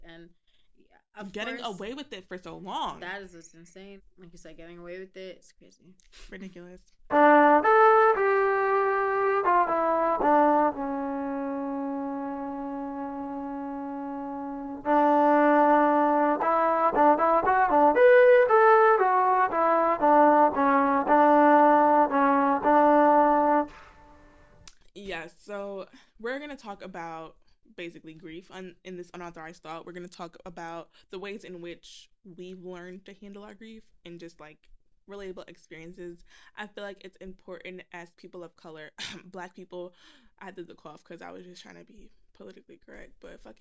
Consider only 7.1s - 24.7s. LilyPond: \new Staff \with { instrumentName = "trombone" } { \time 4/4 \tempo 4 = 116 d'4 a'4 g'2~ | g'8 f'8 e'4 d'4 cis'4~ | cis'1~ | cis'2. d'4~ |
d'2 e'4 d'8 e'8 | fis'8 d'8 b'4 a'4 fis'4 | e'4 d'4 cis'4 d'4~ | d'4 cis'4 d'2 | }